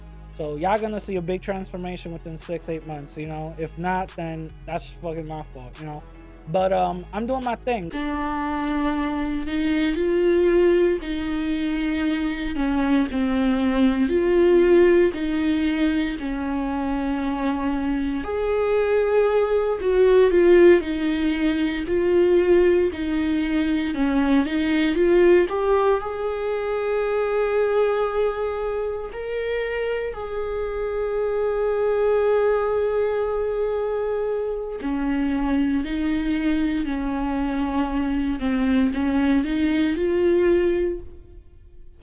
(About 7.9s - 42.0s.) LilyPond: \new Staff \with { instrumentName = "viola" } { \time 4/4 \tempo 4 = 58 d'4. dis'8 f'4 dis'4~ | dis'8 cis'8 c'4 f'4 dis'4 | cis'2 gis'4. fis'8 | f'8 dis'4 f'4 dis'4 cis'8 |
dis'8 f'8 g'8 gis'2~ gis'8~ | gis'8 ais'4 gis'2~ gis'8~ | gis'2 cis'4 dis'4 | cis'4. c'8 cis'8 dis'8 f'4 | }